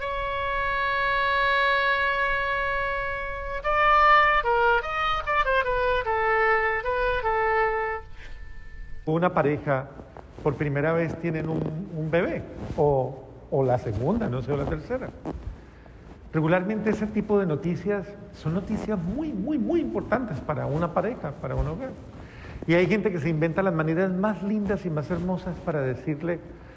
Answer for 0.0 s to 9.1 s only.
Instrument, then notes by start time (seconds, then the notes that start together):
oboe
0.00 C#5
3.63 D5
4.43 A#4
4.82 D#5
5.26 D5
5.45 C5
5.64 B4
6.05 A4
6.83 B4
7.22 A4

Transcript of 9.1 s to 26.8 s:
una pareja por primera vez tienen un, bebé, o, o, la segunda, no sé, o la tercera. Regularmente ese tipo de noticias son noticias muy, muy, muy importantes para una pareja, para un hogar. Y hay gente que se inventa las maneras más lindas y más hermosas para decirle